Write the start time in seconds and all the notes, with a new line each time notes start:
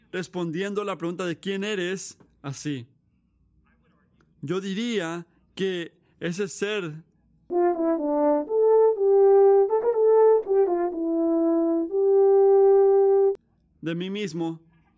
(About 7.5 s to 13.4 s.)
7.50 F4
7.74 E4
7.98 D4
8.47 A4
8.95 G4
9.69 A4
9.83 A#4
9.93 A4
10.46 G4
10.66 F4
10.92 E4
11.89 G4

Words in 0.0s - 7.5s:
respondiendo a la pregunta de quién eres así? Yo diría que ese ser